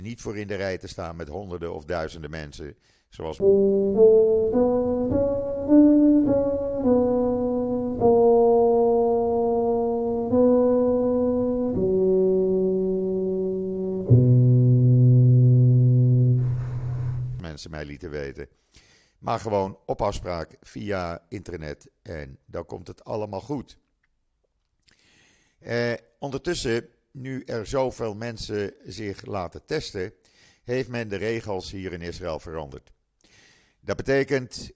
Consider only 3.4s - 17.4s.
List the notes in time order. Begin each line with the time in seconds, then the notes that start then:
3.40 G3
3.94 A3
4.52 B3
5.10 C#4
5.67 D4
6.26 C#4
6.83 B3
8.00 A#3
10.30 B3
11.75 F#3
14.09 B2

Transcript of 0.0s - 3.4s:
niet voor in de rij te staan met honderden of duizenden mensen, zoals